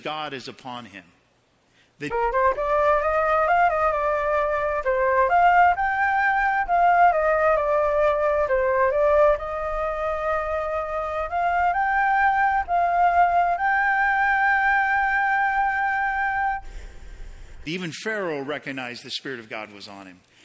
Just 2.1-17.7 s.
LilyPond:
\new Staff \with { instrumentName = "flute" } { \time 4/4 \tempo 4 = 132 ais'8 c''8 d''4 dis''4 f''8 dis''8 | d''2 c''4 f''4 | g''2 f''4 dis''4 | d''2 c''4 d''4 |
dis''1~ | dis''16 f''4 g''2 f''8.~ | f''4~ f''16 g''2~ g''8.~ | g''1 | }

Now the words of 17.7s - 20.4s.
even Pharaoh recognized the Spirit of God was on him.